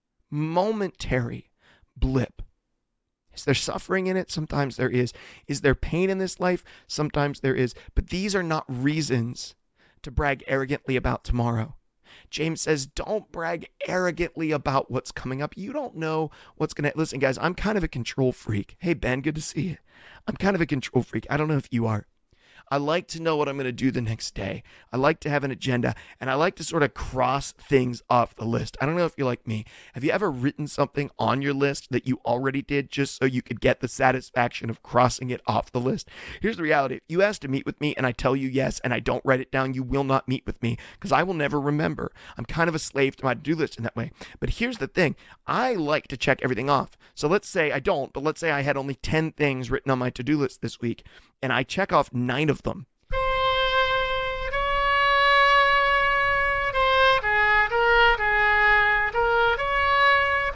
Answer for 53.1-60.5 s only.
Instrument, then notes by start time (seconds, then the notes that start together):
oboe
53.12 C5
54.51 C#5
56.73 C5
57.22 G#4
57.70 A#4
58.18 G#4
59.13 A#4
59.57 C#5